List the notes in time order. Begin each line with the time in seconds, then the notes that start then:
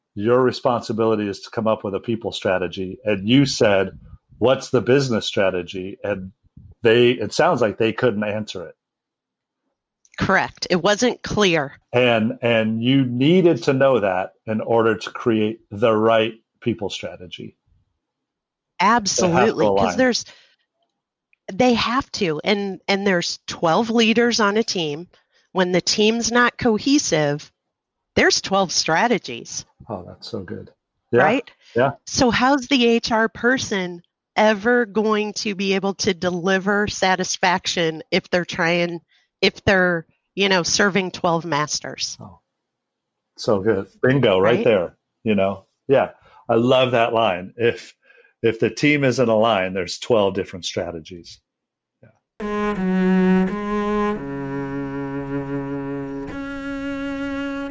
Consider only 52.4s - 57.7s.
52.40 G#3
52.76 F#3
53.49 G#3
54.16 C#3
56.31 C#4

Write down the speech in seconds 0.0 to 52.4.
your responsibility is to come up with a people strategy. And you said what's the business strategy? And they it sounds like they couldn't answer it. Correct. It wasn't clear. And and you needed to know that in order to create the right people strategy. Absolutely. Because there's they have to. And and there's 12 leaders on a team. When the team's not cohesive there's 12 strategies Oh, that's so good. Yeah. Right? Yeah. So, how's the HR person ever going to be able to deliver satisfaction if they're trying, if they're, you know, serving 12 masters? Oh, so good. Bingo, right, right there. You know, yeah. I love that line. If, if the team isn't aligned, there's 12 different strategies. Yeah.